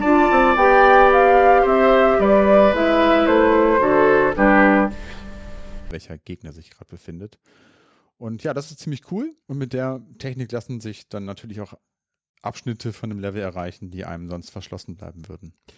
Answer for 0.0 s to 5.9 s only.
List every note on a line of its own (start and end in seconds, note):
0.00 0.29 D4
0.00 0.57 F4
0.00 1.62 D5
0.00 0.54 A5
0.31 0.56 C4
0.56 1.64 B3
0.56 2.73 G4
0.56 1.10 G5
1.12 1.66 F5
1.62 2.18 C4
1.62 2.16 C5
1.62 2.19 E5
2.18 2.72 G3
2.18 3.81 B4
2.18 2.74 D5
2.72 3.26 G#3
2.72 3.78 E4
2.72 3.26 E5
3.26 3.80 A3
3.26 4.34 C5
3.78 4.34 D3
3.78 4.32 F#4
3.78 4.35 A4
4.35 4.91 G3
4.35 4.89 D4
4.35 4.91 G4
4.35 4.90 B4